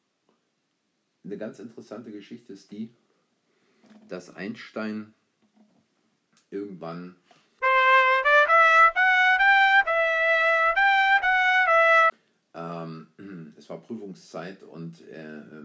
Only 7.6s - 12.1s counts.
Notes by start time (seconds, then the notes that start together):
7.61 C5
8.24 D5
8.47 E5
8.95 F#5
9.39 G5
9.86 E5
10.75 G5
11.22 F#5
11.66 E5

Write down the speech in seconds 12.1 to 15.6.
ähm, es war Prüfungszeit und äh,